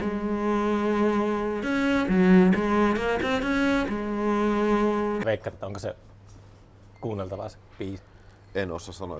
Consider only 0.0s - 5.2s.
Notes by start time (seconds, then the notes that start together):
0.00 G#3
1.62 C#4
2.08 F#3
2.55 G#3
2.96 A#3
3.22 C4
3.42 C#4
3.88 G#3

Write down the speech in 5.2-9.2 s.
veikkaat, että onko se kuunneltavaa se biisi? En osaa sanoa